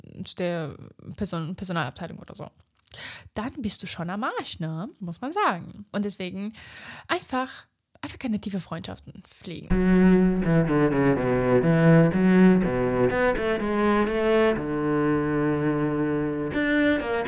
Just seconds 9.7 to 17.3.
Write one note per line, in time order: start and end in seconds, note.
9.70 10.42 F#3
10.44 10.68 E3
10.68 10.91 D3
10.91 11.15 C#3
11.15 11.62 B2
11.62 12.11 E3
12.13 12.62 F#3
12.64 13.10 B2
13.10 13.34 B3
13.37 13.60 A3
13.60 14.07 G#3
14.07 14.56 A3
14.56 16.51 D3
16.53 17.00 D4
17.00 17.25 A#3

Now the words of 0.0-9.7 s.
zu der Person, Personalabteilung oder so. Dann bist du schon am Arsch, ne? Muss man sagen. Und deswegen einfach einfach keine tiefe Freundschaften pflegen.